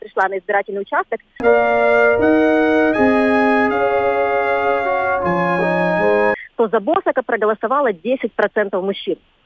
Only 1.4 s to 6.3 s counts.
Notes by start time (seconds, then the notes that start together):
1.40 A#3 A#4 D5 F5
2.18 D#4 D#5 F#5
2.93 C4 G#4 G#5
3.69 C#4 C#5 F5
4.84 F#4
5.21 F3 F4 G#5
5.61 D#4
5.98 G#3 C5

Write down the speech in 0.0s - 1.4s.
пришла на избирательный участок,